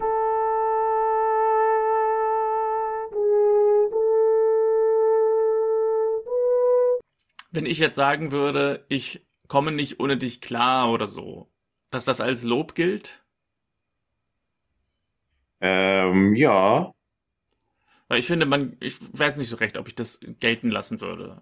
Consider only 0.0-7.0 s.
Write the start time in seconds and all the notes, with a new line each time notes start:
0.00 A4
3.12 G#4
3.91 A4
6.26 B4